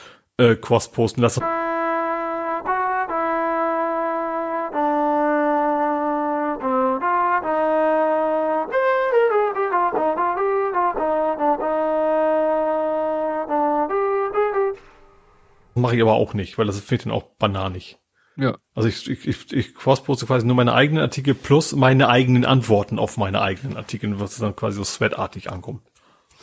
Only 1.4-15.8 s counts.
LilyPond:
\new Staff \with { instrumentName = "trombone" } { \time 4/4 \tempo 4 = 144 e'2. fis'4 | e'1 | d'1~ | d'8 c'4 f'4 dis'4.~ |
dis'4. c''4 ais'8 gis'8 g'8 | f'8 dis'8 f'8 g'4 f'8 dis'4 | d'8 dis'2.~ dis'8~ | dis'4 d'4 g'4 gis'8 g'8 | }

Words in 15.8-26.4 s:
Das mache ich aber auch nicht, weil das finde ich dann auch bananig. Ja. Also ich, ich, ich, ich cross poste quasi nur meine eigenen Artikel plus meine eigenen Antworten auf meine eigenen Artikel, was dann quasi so sweatartig ankommt.